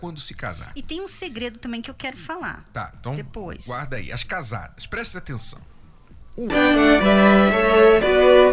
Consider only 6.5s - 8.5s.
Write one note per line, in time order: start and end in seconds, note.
6.50 6.74 B3
6.50 7.00 D4
6.50 7.50 D5
6.50 6.76 G5
6.74 6.99 A3
6.74 7.01 F#5
7.00 7.51 G3
7.00 7.50 B4
7.00 8.00 E5
7.51 8.01 A3
7.51 8.02 A4
7.51 8.01 C#5
8.00 8.52 B3
8.00 8.52 F#4
8.00 8.52 B4
8.00 8.50 D5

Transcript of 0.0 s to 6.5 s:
quando se casar. E tem um segredo também que eu quero falar. Tá, então depois. Guarda aí, as casadas, preste atenção. O